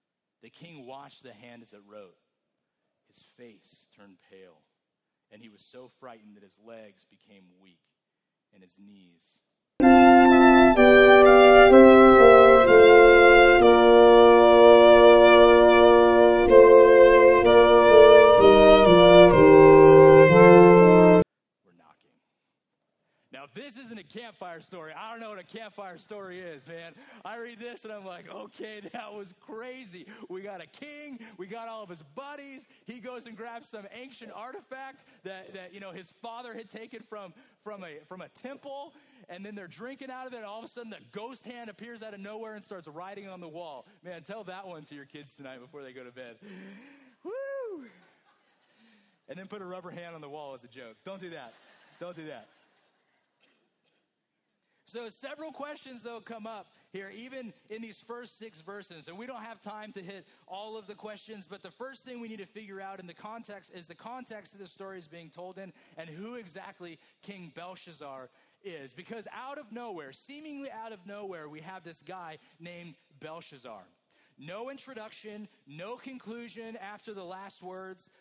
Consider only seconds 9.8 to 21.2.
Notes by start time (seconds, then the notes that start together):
9.80 C4 F4 F5 A5
10.28 E5
10.74 B3 G4 D5 G5
11.25 F5
11.69 C4 C5 E5
12.17 A#3
12.63 A3 F4 F5
13.58 A#3 A#4 D5
16.47 A3 C5
17.42 A#3 A#4 D5
17.89 A3
18.37 G3 D#4 D#5
18.84 F3 F4 D5
19.30 D#3 G4 C5
20.28 F3 F4 A4
20.78 D#4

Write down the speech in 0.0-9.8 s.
The king watched the hand as it wrote. His face turned pale, and he was so frightened that his legs became weak and his knees